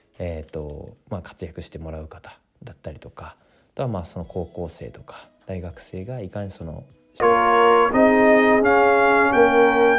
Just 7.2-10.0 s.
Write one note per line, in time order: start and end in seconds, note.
7.20 7.90 A#3
7.20 7.90 F4
7.20 7.90 A#4
7.20 7.91 C#5
7.92 8.60 C4
7.92 8.61 D#4
7.92 9.31 G#4
7.92 8.62 D#5
8.60 9.30 C#4
8.60 9.99 C#4
8.60 9.32 F5
9.32 9.99 A#3
9.32 9.99 A#4
9.32 9.99 G5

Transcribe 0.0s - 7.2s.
えーとまあ、活躍してもらう方だったりとかあとはまあその高校生とか大学生がいかにその